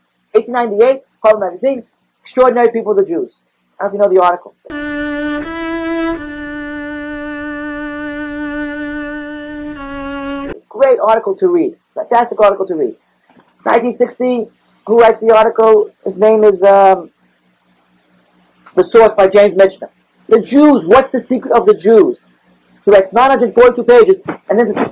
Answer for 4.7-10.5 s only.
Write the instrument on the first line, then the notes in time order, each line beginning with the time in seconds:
cello
4.70 D4
5.43 E4
6.16 D4
9.76 C#4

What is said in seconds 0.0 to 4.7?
1898, Harper's Magazine, Extraordinary People, of the Jews. I don't know if you know the article.